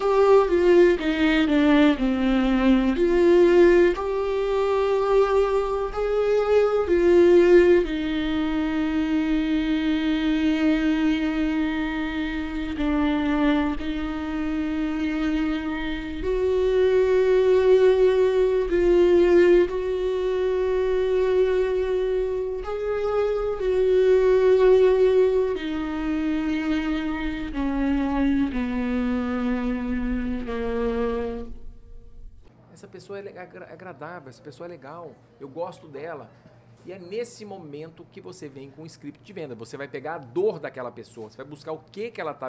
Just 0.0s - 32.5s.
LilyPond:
\new Staff \with { instrumentName = "viola" } { \time 4/4 \tempo 4 = 61 g'8 f'8 dis'8 d'8 c'4 f'4 | g'2 gis'4 f'4 | dis'1~ | dis'4 d'4 dis'2~ |
dis'8 fis'2~ fis'8 f'4 | fis'2. gis'4 | fis'2 dis'2 | cis'4 b2 ais4 | }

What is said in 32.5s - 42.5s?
essa pessoa é agradável, essa pessoa é legal, eu gosto dela. E é nesse momento que você vem com o script de venda. Você vai pegar a dor daquela pessoa, você vai buscar o que, que ela está